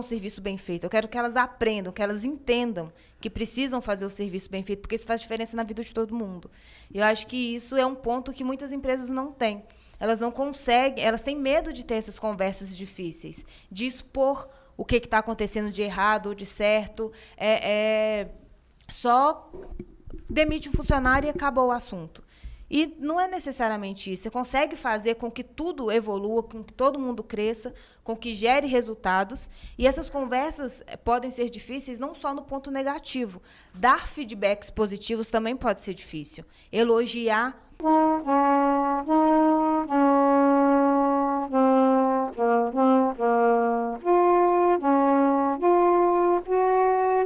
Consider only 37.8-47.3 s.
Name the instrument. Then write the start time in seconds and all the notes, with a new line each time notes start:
saxophone
37.80 D#4
38.22 C#4
39.04 D#4
39.85 C#4
41.48 C4
42.34 A#3
42.72 C4
43.15 A#3
44.01 F4
44.78 C#4
45.57 F4
46.45 F#4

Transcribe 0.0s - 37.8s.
o serviço bem feito. Eu quero que elas aprendam, que elas entendam que precisam fazer o serviço bem feito, porque isso faz diferença na vida de todo mundo. Eu acho que isso é um ponto que muitas empresas não têm. Elas não conseguem, elas têm medo de ter essas conversas difíceis, de expor o que está acontecendo de errado ou de certo. É, é só demite um funcionário e acabou o assunto. E não é necessariamente isso. Você consegue fazer com que tudo evolua, com que todo mundo cresça, com que gere resultados. E essas conversas eh, podem ser difíceis não só no ponto negativo. Dar feedbacks positivos também pode ser difícil. Elogiar